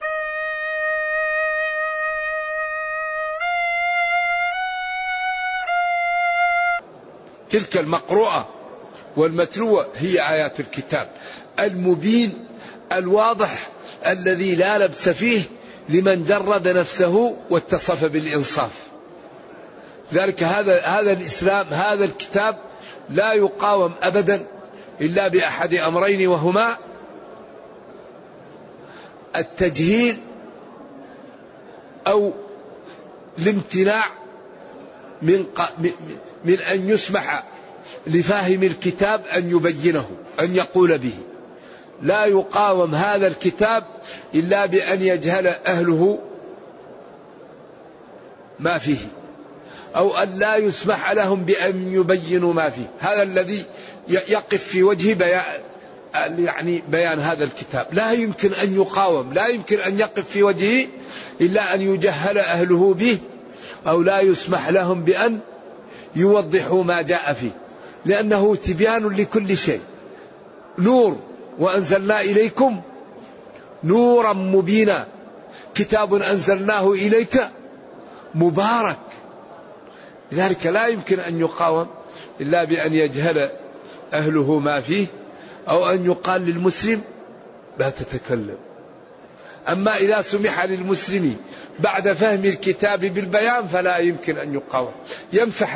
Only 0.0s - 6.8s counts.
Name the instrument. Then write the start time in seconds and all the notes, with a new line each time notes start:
trumpet
0.01 D#5
3.40 F5
4.51 F#5
5.66 F5